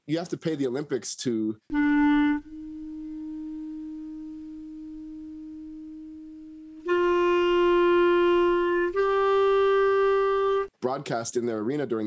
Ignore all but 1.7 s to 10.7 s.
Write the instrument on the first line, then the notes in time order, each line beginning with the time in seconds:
clarinet
1.70 D4
2.39 D#4
6.86 F4
8.93 G4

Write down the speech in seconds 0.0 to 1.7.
you have to pay the olympics to